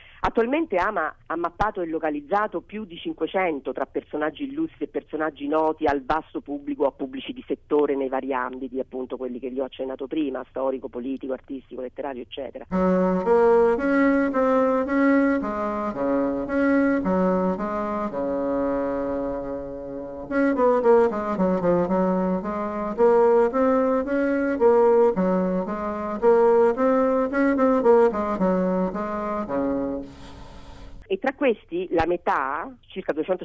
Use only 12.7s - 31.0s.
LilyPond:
\new Staff \with { instrumentName = "bassoon" } { \time 4/4 \tempo 4 = 111 fis4 ais4 cis'4 c'4 | cis'4 gis4 cis4 cis'4 | fis4 gis4 cis2~ | cis2 cis'8 b8 ais8 gis8 |
fis8 f8 fis4 gis4 ais4 | c'4 cis'4 ais4 fis4 | gis4 ais4 c'4 cis'8 c'8 | ais8 gis8 fis4 gis4 cis4 | }